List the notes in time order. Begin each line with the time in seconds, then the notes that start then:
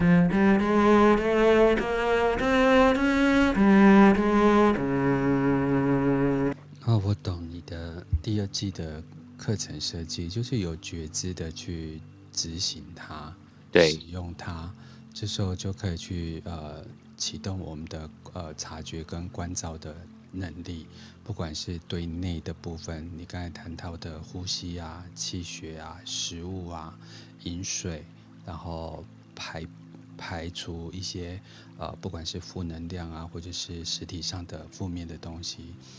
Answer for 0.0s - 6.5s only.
0.00 F3
0.31 G3
0.59 G#3
1.17 A3
1.79 A#3
2.39 C4
2.95 C#4
3.55 G3
4.15 G#3
4.77 C#3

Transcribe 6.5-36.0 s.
哦，我懂你的第二季的课程设计，就是有觉知的去执行它，对，使用它，这时候就可以去呃。启动我们的呃察觉跟关照的能力，不管是对内的部分，你刚才谈到的呼吸啊、气血啊、食物啊、饮水，然后排排除一些呃不管是负能量啊，或者是实体上的负面的东西，